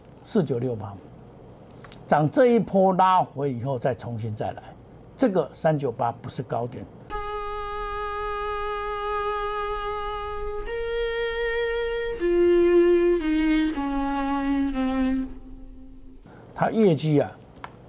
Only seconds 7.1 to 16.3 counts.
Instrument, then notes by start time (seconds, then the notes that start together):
viola
7.10 G#4
10.66 A#4
12.20 F4
13.20 D#4
13.74 C#4
14.73 C4